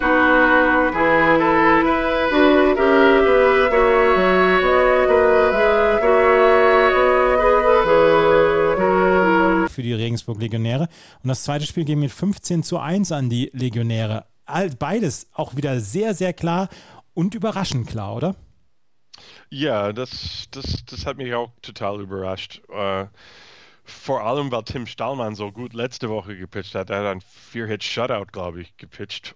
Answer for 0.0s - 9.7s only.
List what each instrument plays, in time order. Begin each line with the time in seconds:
0.00 bassoon B3, clarinet D#4, oboe F#4, flute B4
0.93 bassoon E3, clarinet E4, oboe G#4
1.38 oboe A4
1.82 bassoon E4, oboe B4
2.31 bassoon D4, clarinet F#4
2.75 bassoon C#4, clarinet G4, oboe A#4, flute E5
3.24 bassoon B3, oboe B4
3.69 bassoon A#3, clarinet F#4, oboe C#5
4.15 bassoon F#3
4.60 bassoon B3, flute D#5
5.07 bassoon A#3, oboe B4
5.51 bassoon G#3, clarinet G#4, flute E5
6.00 bassoon A#3, clarinet F#4, oboe C#5
6.89 bassoon B3, flute D#5
7.38 clarinet G#4, oboe B4
7.63 clarinet A4
7.83 bassoon E3, clarinet G#4, flute C#5
8.76 bassoon F#3, clarinet F#4, oboe A#4
9.21 clarinet E4